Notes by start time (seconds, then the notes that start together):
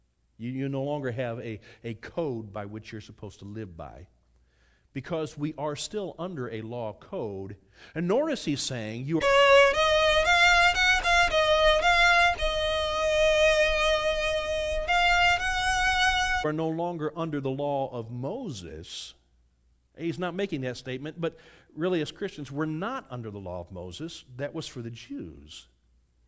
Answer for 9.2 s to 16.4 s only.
9.21 C#5
9.73 D#5
10.24 F5
10.74 F#5
11.03 F5
11.30 D#5
11.81 F5
12.38 D#5
14.87 F5
15.39 F#5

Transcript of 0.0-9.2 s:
You, you no longer have a, a code by which you're supposed to live by because we are still under a law code. And nor is he saying you